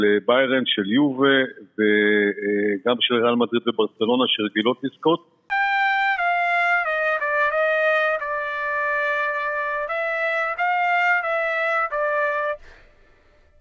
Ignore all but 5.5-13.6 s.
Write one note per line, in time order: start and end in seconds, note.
5.50 6.17 G5
6.17 6.85 F5
6.85 7.18 D#5
7.20 7.51 D5
7.51 8.18 D#5
8.20 9.88 D5
9.88 10.55 E5
10.57 11.22 F5
11.22 11.90 E5
11.91 12.58 D5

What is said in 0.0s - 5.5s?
אה, ביירן, של יובה, וגם של ריאל מדריד וברצלונה שרגילות לזכות.